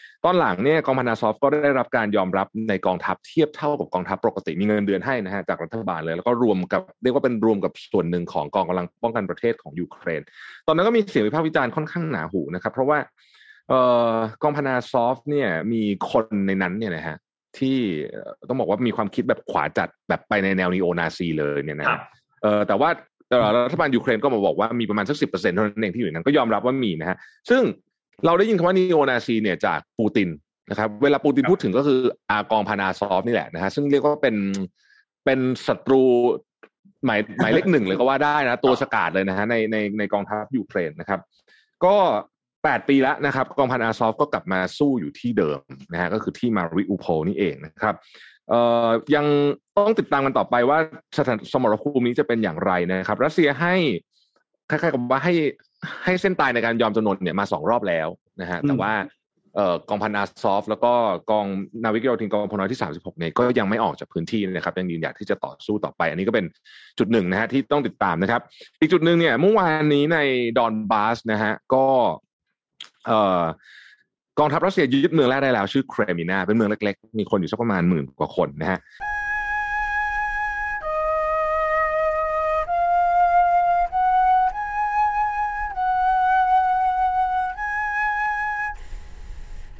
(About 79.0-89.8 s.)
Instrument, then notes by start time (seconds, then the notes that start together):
flute
79.00 G#5
80.81 D#5
82.66 F5
83.89 F#5
84.51 G#5
85.72 F#5
87.54 G#5